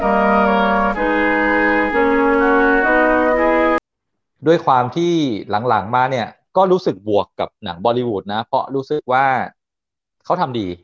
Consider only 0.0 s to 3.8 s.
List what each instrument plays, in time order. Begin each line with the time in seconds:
0.00 bassoon G3, clarinet A#3, oboe A#4, flute D#5
0.46 flute C#5
0.94 bassoon G#3, clarinet D#4, oboe G#4, flute B4
1.91 bassoon A#3, clarinet C#4, flute C#5
2.39 oboe F#4
2.83 bassoon B3, clarinet D#4, flute D#5
3.33 clarinet E4, oboe G#4